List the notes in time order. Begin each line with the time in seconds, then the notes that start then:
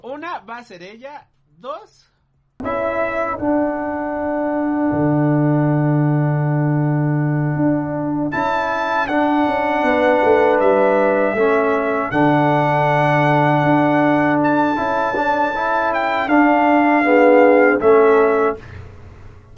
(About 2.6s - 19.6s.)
2.60 C#4 E4 A4 E5
3.37 D4 F#5
4.91 D3
7.55 D4
8.31 C#4 E4 A5
9.07 D4 F#5
9.46 C#4
9.82 B3 B4
10.23 A3
10.60 G3 E5
11.33 A3 C#4 A4
12.11 D3 D4 F#5
13.63 D4
14.43 A5
14.76 C#4 E4
15.15 D4
15.55 E4
15.93 G5
16.27 D4 F5
17.04 B3 G#4
17.80 A3 C#4 A4 E5